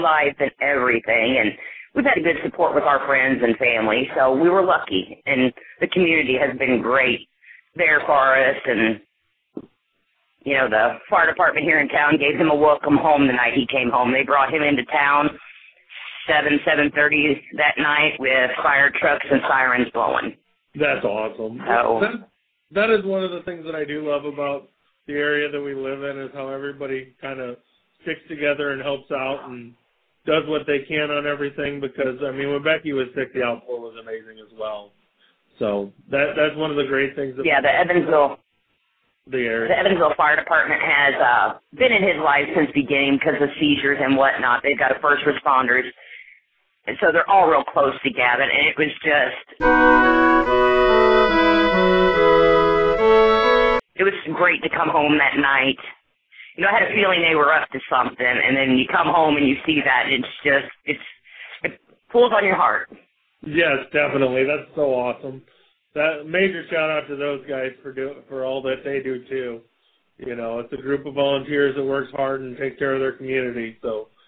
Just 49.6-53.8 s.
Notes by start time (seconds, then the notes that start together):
49.60 B2 D#4 F#4 B4
50.02 E4 C#5
50.43 B3 F#4 B4 D#5
50.87 A3
51.27 G#3 E4 E5
51.70 F#3 F#4
52.12 E3 G#4
52.96 A3 A4 C#5
53.41 B3